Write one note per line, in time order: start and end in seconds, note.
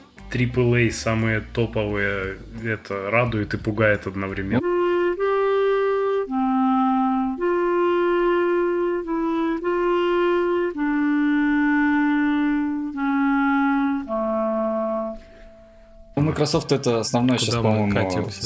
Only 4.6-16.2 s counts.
4.60 5.16 F4
5.16 6.27 G4
6.27 7.37 C4
7.37 9.03 F4
9.03 9.59 E4
9.61 10.72 F4
10.74 12.93 D4
12.93 14.04 C#4
14.05 15.16 A3